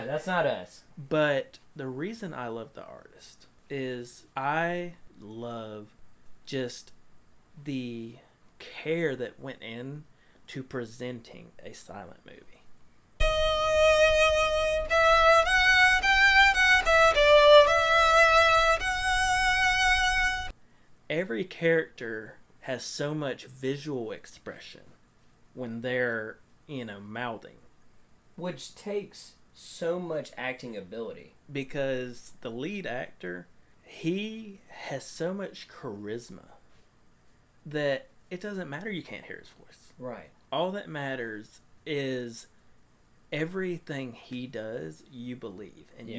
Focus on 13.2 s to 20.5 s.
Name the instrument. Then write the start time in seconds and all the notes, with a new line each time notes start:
violin
13.20 D#5
14.90 E5
15.45 F#5
16.02 G5
16.54 F#5
16.85 E5
17.15 D5
17.67 E5
18.79 F#5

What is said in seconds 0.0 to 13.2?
no, that's not us. But the reason I love the artist is I love just the care that went in to presenting a silent movie.